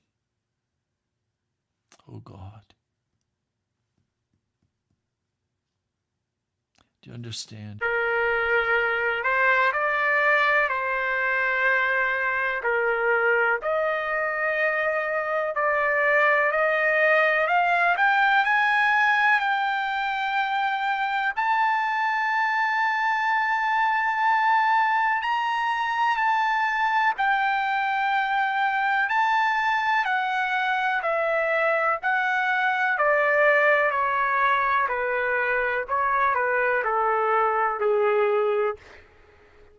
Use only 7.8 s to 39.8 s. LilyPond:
\new Staff \with { instrumentName = "trumpet" } { \time 4/4 \tempo 4 = 62 ais'4. c''8 d''4 c''4~ | c''4 ais'4 dis''2 | d''4 dis''4 f''8 g''8 gis''4 | g''2 a''2~ |
a''2 ais''4 a''4 | g''2 a''4 fis''4 | e''4 fis''4 d''4 cis''4 | b'4 cis''8 b'8 a'4 gis'4 | }